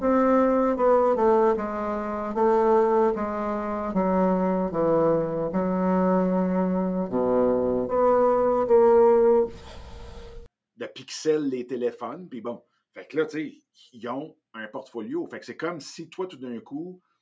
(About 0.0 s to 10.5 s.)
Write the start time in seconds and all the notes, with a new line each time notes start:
0.00 C4
0.76 B3
1.15 A3
1.56 G#3
2.34 A3
3.15 G#3
3.93 F#3
4.71 E3
5.52 F#3
7.09 B2
7.88 B3
8.67 A#3